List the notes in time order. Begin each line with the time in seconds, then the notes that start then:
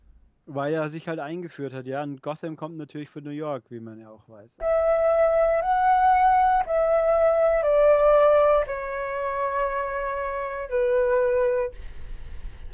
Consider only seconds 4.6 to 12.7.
4.60 E5
5.61 F#5
6.66 E5
7.62 D5
8.66 C#5
10.69 B4